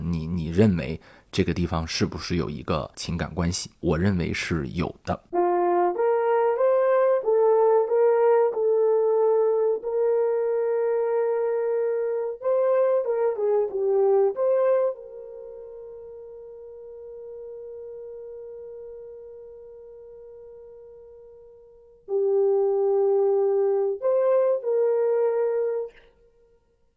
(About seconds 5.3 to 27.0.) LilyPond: \new Staff \with { instrumentName = "horn" } { \time 4/4 \tempo 4 = 93 f'4 ais'4 c''4 a'4 | ais'4 a'2 ais'4~ | ais'2. c''4 | ais'8 gis'8 g'4 c''4 ais'4~ |
ais'1~ | ais'1~ | ais'2 g'2~ | g'4 c''4 ais'2 | }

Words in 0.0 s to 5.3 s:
你你认为这个地方是不是有一个情感关系？我认为是有的。